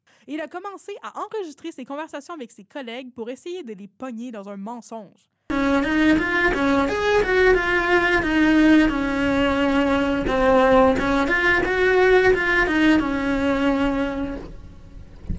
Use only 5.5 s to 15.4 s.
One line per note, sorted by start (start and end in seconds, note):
5.50 5.83 C#4
5.83 6.17 D#4
6.18 6.52 F4
6.54 6.88 C#4
6.88 7.22 G#4
7.23 7.54 F#4
7.54 8.22 F4
8.22 8.89 D#4
8.89 10.25 C#4
10.27 10.95 C4
10.99 11.27 C#4
11.27 11.61 F4
11.65 12.33 F#4
12.34 12.66 F4
12.66 12.99 D#4
12.99 14.36 C#4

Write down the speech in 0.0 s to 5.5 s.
Et il a commencé à enregistrer ses conversations avec ses collègues pour essayer de les pogner dans un mensonge.